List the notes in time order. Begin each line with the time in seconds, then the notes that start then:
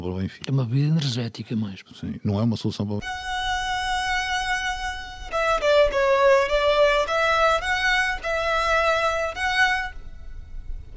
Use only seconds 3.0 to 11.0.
3.00 F#5
5.31 E5
5.60 D5
5.91 C#5
6.48 D5
7.07 E5
7.61 F#5
8.23 E5
9.34 F#5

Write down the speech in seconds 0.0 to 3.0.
para o Benfica. É uma bebida energética mais. Sim, não é uma solução para o